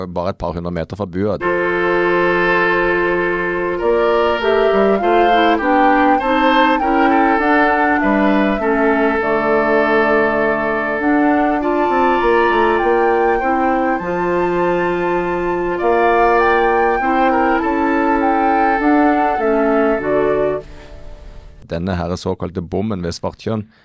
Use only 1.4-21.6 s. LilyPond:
<<
  \new Staff \with { instrumentName = "flute" } { \time 4/4 \tempo 4 = 100 c''1 | d''4 e''4 f''4 g''4 | a''4 g''4 fis''4 e''4~ | e''4 d''2. |
fis''4 a''4 ais''4 g''4~ | g''4 a''2. | f''4 g''2 a''4 | g''4 fis''4 e''4 d''4 | }
  \new Staff \with { instrumentName = "oboe" } { \time 4/4 a'1 | ais'2 c''4 g'4 | c''4 ais'8 a'4. b'4 | a'1~ |
a'4 d''2. | c''1 | d''2 c''8 ais'8 a'4~ | a'1 | }
  \new Staff \with { instrumentName = "clarinet" } { \time 4/4 f'1~ | f'4 g'4 f'8 e'8 d'4 | dis'4 e'4 d'2 | cis'4 a2. |
d'4 f'2. | e'4 f'2.~ | f'2 e'2~ | e'4 d'4 cis'4 fis'4 | }
  \new Staff \with { instrumentName = "bassoon" } { \time 4/4 f1 | ais4 a8 g8 a4 b4 | c'4 cis'4 d'4 g4 | a4 d2. |
d'4. c'8 ais8 a8 ais4 | c'4 f2. | ais2 c'4 cis'4~ | cis'4 d'4 a4 d4 | }
>>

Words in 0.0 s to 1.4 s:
bare et par hundre meter fra bua.